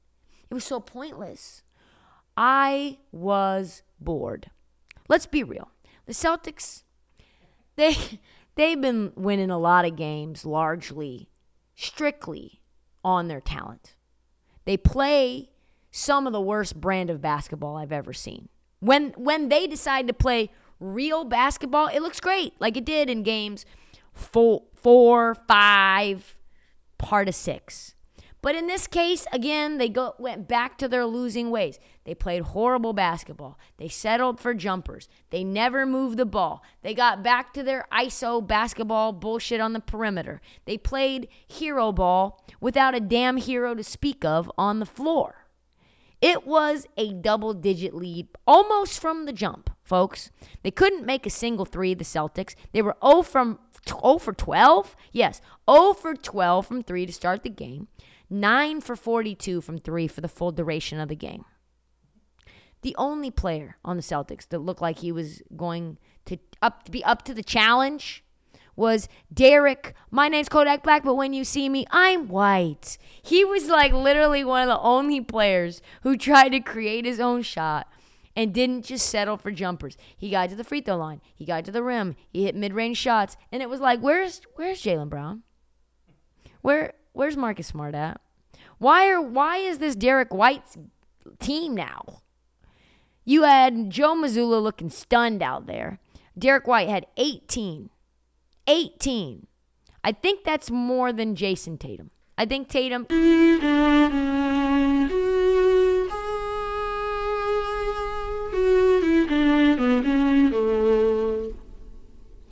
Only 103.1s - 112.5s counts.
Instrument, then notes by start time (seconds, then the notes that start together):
viola
103.10 E4
103.61 D4
104.10 C#4
105.09 F#4
106.09 G#4
108.53 F#4
109.02 E4
109.29 D4
109.78 B3
110.03 C#4
110.51 A3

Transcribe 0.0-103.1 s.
It was so pointless. I was bored. Let's be real. The Celtics, they they've been winning a lot of games largely, strictly on their talent. They play some of the worst brand of basketball I've ever seen. When when they decide to play real basketball, it looks great, like it did in games four, four, five, part of six. But in this case, again, they go went back to their losing ways. They played horrible basketball. They settled for jumpers. They never moved the ball. They got back to their ISO basketball bullshit on the perimeter. They played hero ball without a damn hero to speak of on the floor. It was a double digit lead almost from the jump, folks. They couldn't make a single three, the Celtics. They were 0 from 0 for 12. Yes, 0 for 12 from 3 to start the game. 9 for 42 from 3 for the full duration of the game. The only player on the Celtics that looked like he was going to up to be up to the challenge was Derek. My name's Kodak Black, but when you see me, I'm white. He was like literally one of the only players who tried to create his own shot and didn't just settle for jumpers. He got to the free throw line. He got to the rim. He hit mid-range shots, and it was like, where's where's Jaylen Brown? Where where's Marcus Smart at? Why are why is this Derek White's team now? You had Joe Mazzulla looking stunned out there. Derek White had 18. 18. I think that's more than Jayson Tatum. I think Tatum,